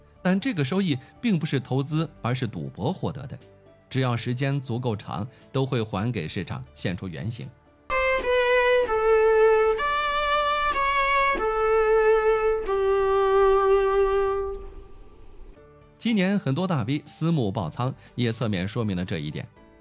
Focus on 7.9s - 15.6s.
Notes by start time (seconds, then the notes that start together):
7.90 C5
8.22 B4
8.86 A4
9.78 D5
10.74 C#5
11.38 A4
12.66 G4